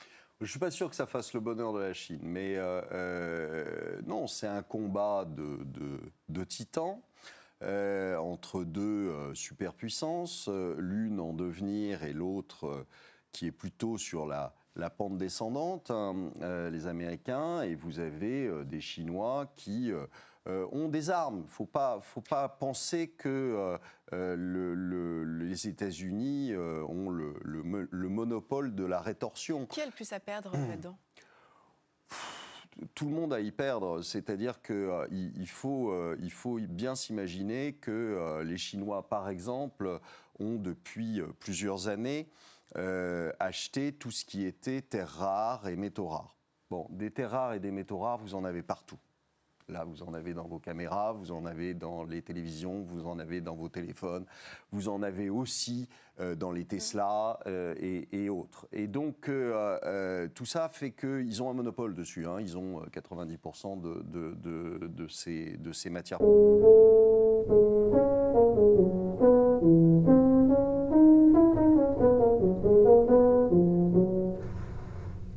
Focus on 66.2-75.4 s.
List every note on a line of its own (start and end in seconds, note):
66.20 66.61 G#3
66.61 67.47 A3
67.49 67.91 G#3
67.91 68.34 C#4
68.34 68.55 A#3
68.55 68.75 G#3
68.75 69.18 F#3
69.20 69.61 B3
69.61 70.04 E3
70.06 70.48 C4
70.48 70.90 C#4
70.90 71.33 D#4
71.34 71.55 E4
71.55 71.75 D#4
71.75 71.97 C#4
72.00 72.19 B3
72.19 72.40 A#3
72.40 72.61 F#3
72.63 72.84 G#3
72.85 73.06 A#3
73.07 73.50 B3
73.50 73.93 F3
73.94 74.37 F#3